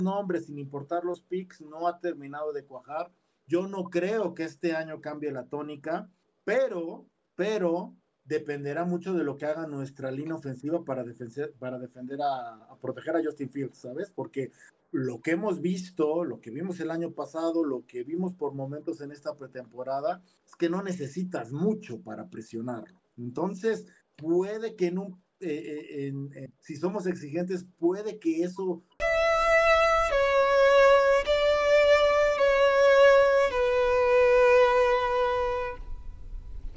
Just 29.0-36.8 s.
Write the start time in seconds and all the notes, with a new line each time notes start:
29.00 E5
30.11 C#5
31.25 D5
32.38 C#5
33.50 B4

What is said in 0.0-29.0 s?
nombres, sin importar los picks, no ha terminado de cuajar. Yo no creo que este año cambie la tónica, pero, pero dependerá mucho de lo que haga nuestra línea ofensiva para defender, para defender a, a, proteger a Justin Fields, ¿sabes? Porque lo que hemos visto, lo que vimos el año pasado, lo que vimos por momentos en esta pretemporada, es que no necesitas mucho para presionarlo. Entonces, puede que en un, eh, eh, eh, si somos exigentes, puede que eso